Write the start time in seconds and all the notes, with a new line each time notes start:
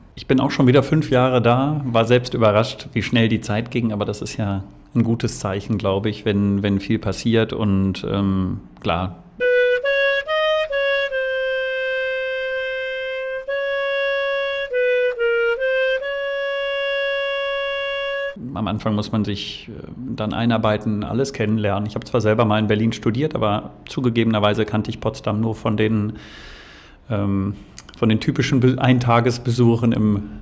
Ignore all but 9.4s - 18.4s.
9.40 B4
9.83 C#5
10.25 D#5
10.69 C#5
11.10 C5
13.47 C#5
14.71 B4
15.16 A#4
15.57 C5
16.00 C#5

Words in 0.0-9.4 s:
Ich bin auch schon wieder fünf Jahre da, war selbst überrascht, wie schnell die Zeit ging, aber das ist ja ein gutes Zeichen, glaube ich, wenn, wenn viel passiert und ähm, klar,